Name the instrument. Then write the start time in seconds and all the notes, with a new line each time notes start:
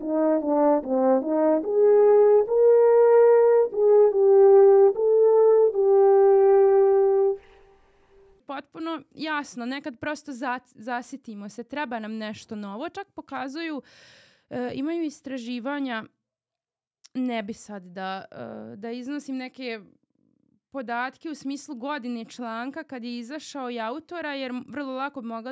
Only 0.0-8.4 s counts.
horn
0.00 D#4
0.41 D4
0.83 C4
1.21 D#4
1.63 G#4
2.47 A#4
3.72 G#4
4.11 G4
4.95 A4
5.73 G4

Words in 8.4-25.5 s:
potpuno jasno. Nekad prosto za, zasitimo se, treba nam nešto novo. Čak pokazuju, e, imaju istraživanja, ne bi sad da, e, da iznosim neke podatke u smislu godine članka kad je izašao i autora, jer vrlo lako bi mogla